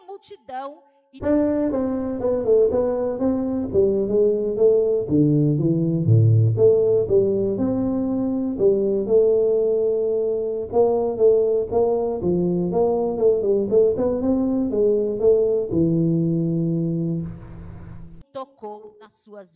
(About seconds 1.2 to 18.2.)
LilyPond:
\new Staff \with { instrumentName = "tuba" } { \time 4/4 \tempo 4 = 120 d'4 c'4 b8 a8 b4 | c'4 g8. gis4 a4 d16~ | d8. e4 a,4 a4 g16~ | g8. c'2 g4 a16~ |
a2. ais4 | a4 ais4 f4 ais4 | a8 g8 a8 b8 c'4 gis4 | a4 e2. | }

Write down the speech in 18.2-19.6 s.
tocou nas suas